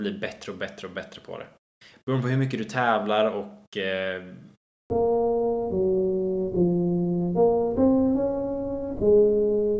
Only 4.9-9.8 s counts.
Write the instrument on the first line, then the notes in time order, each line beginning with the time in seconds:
tuba
4.90 A#3
5.70 F#3
6.54 F3
7.34 A#3
7.76 C4
8.14 C#4
9.00 G#3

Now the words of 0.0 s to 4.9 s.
bli bättre och bättre och bättre på det. Beroende på hur mycket du tävlar och eh,